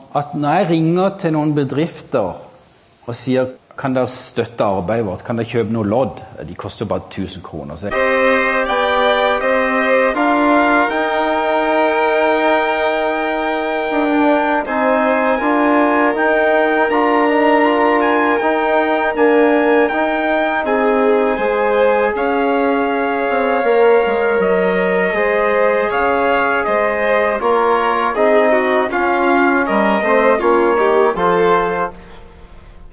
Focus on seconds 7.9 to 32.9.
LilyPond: <<
  \new Staff \with { instrumentName = "trumpet" } { \time 4/4 \tempo 4 = 80 dis''4 g''4 dis''4 f''4 | g''1~ | g''4 gis''2 g''4 | ais''4. gis''8 g''4 gis''4 |
g''4 gis''2 f''4~ | f''2 dis''2 | f''4 dis''4 cis''4 dis''4 | f''4 dis''4 cis''4 c''4 | }
  \new Staff \with { instrumentName = "violin" } { \time 4/4 c''4 d''4 c''4 ais'4~ | ais'1~ | ais'4 c''4 ais'2~ | ais'1~ |
ais'4 gis'4 c''4 cis''4~ | cis''2. c''4 | cis''4 c''4 ais'4 gis'8 fis'8 | f'4 ais'8 c''8 f'8 g'8 a'4 | }
  \new Staff \with { instrumentName = "trombone" } { \time 4/4 g'2. f'4 | dis'1~ | dis'16 d'8. dis'4 f'4 dis'4 | f'8 dis'8 f'4 dis'4 ais4 |
dis'2 gis'2~ | gis'4 ais'2 gis'4~ | gis'2 f'4 dis'4 | cis'4. c'8 cis'8 dis'8 f'4 | }
  \new Staff \with { instrumentName = "bassoon" } { \time 4/4 c'4 b4 c'4 d'4 | dis'1 | d'4 c'4 d'4 dis'4 | d'2 dis'4 d'4 |
dis'4 c'4 gis4 cis'4~ | cis'8 c'8 ais8 gis8 fis4 gis4 | cis4 gis4 ais4 c'4 | cis'4 g8 a8 ais4 f4 | }
>>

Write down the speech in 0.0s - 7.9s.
at når jeg ringer til noen bedrifter og sier kan dere støtte arbeidet vårt, kan dere kjøpe noe lodd De koster bare 1000 kroner, så det